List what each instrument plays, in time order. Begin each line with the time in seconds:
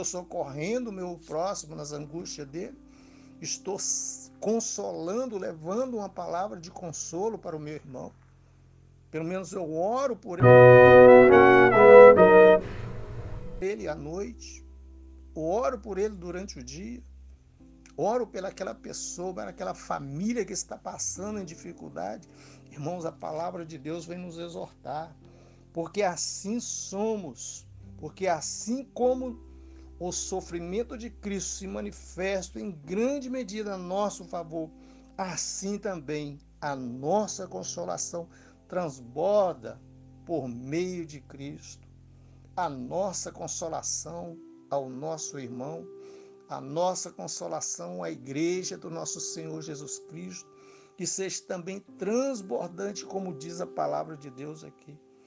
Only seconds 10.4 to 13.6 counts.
10.40 tuba B2, trombone B3, horn F#4, trumpet D#5
10.85 tuba B3
11.07 trumpet E5
11.27 tuba A#3, trombone C#4, trumpet F#5
11.71 tuba G#3, trombone B3, horn B4, trumpet E5
12.15 tuba F#3, trombone D#4, horn A#4, trumpet D#5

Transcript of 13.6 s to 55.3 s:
ele à noite, oro por ele durante o dia, oro pelaquela pessoa, pelaquela família que está passando em dificuldade. Irmãos, a palavra de Deus vem nos exortar, porque assim somos, porque assim como o sofrimento de Cristo se manifesta em grande medida a nosso favor, assim também a nossa consolação transborda por meio de Cristo a nossa consolação ao nosso irmão, a nossa consolação à igreja do nosso Senhor Jesus Cristo, que seja também transbordante, como diz a palavra de Deus aqui,